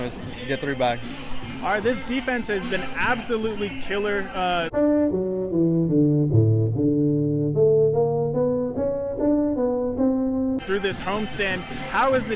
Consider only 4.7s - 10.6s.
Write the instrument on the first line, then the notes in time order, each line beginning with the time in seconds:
tuba
4.73 D4
5.10 F#3
5.51 E3
5.89 D3
6.31 A2
6.75 D3
7.54 A3
7.93 A#3
8.33 B3
8.76 C#4
9.19 D4
9.55 B3
9.97 C4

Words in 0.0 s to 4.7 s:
was get three back. All right, this defense has been absolutely killer uh,